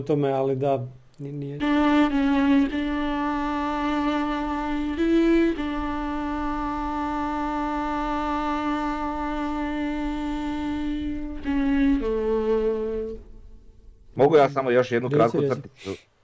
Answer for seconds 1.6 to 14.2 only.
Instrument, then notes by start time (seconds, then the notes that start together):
viola
1.60 D4
2.10 C#4
2.71 D4
4.97 E4
5.57 D4
11.44 C#4
12.01 A3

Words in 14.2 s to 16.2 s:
Mogu ja samo još jednu kratku crticu?